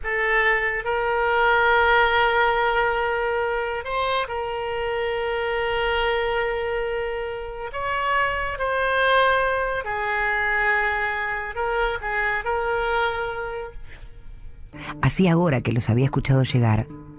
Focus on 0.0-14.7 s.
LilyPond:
\new Staff \with { instrumentName = "oboe" } { \time 4/4 \tempo 4 = 140 a'2 ais'2~ | ais'1~ | ais'4 c''4 ais'2~ | ais'1~ |
ais'2 cis''2 | c''2. gis'4~ | gis'2. ais'4 | gis'4 ais'2. | }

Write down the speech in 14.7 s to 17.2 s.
Hacía ahora que los había escuchado llegar.